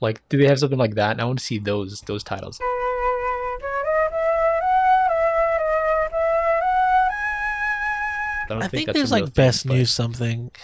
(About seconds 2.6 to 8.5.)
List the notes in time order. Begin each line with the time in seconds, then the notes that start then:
2.60 B4
3.61 C#5
3.84 D#5
4.10 E5
4.60 F#5
5.08 E5
5.58 D#5
6.11 E5
6.60 F#5
7.09 G#5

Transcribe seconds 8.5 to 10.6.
I don't I think, think, that's there's like thing, best but- news something.